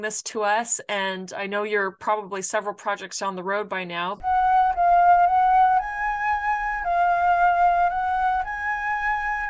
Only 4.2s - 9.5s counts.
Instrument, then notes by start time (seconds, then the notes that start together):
flute
4.20 F#5
4.74 F5
5.26 F#5
5.78 G#5
6.84 F5
7.89 F#5
8.44 G#5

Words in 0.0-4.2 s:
this to us. And I know you're probably several projects down the road by now,